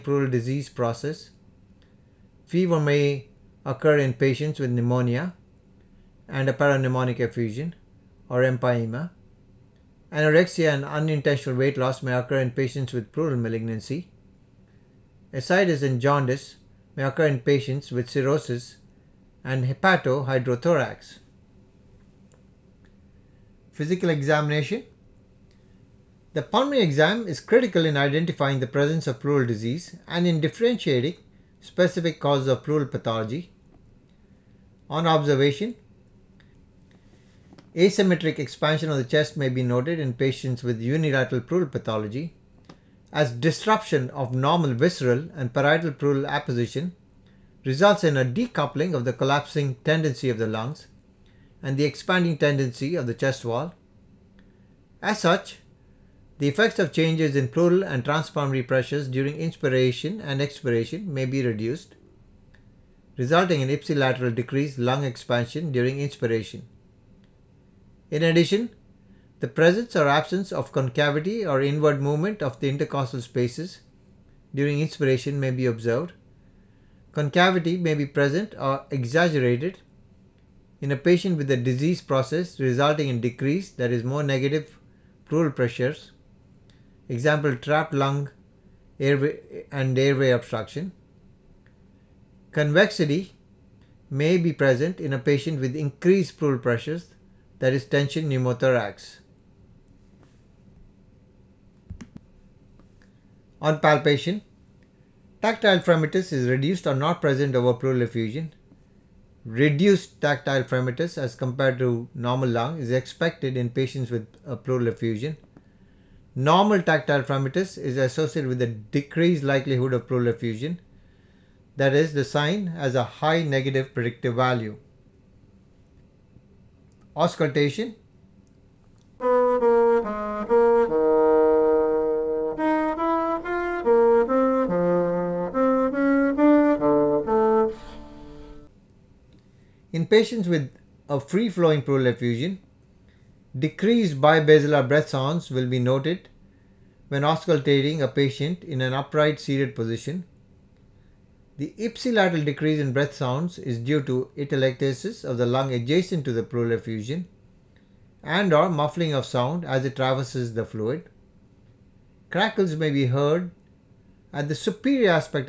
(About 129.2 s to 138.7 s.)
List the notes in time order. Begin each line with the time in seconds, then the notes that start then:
129.20 B3
129.59 A#3
130.03 G#3
130.48 A#3
130.87 D#3
132.56 D#4
132.96 E4
133.44 F4
133.83 A#3
134.26 C4
134.67 F3
135.52 C4
135.91 C#4
136.36 D4
136.78 D3
137.25 A3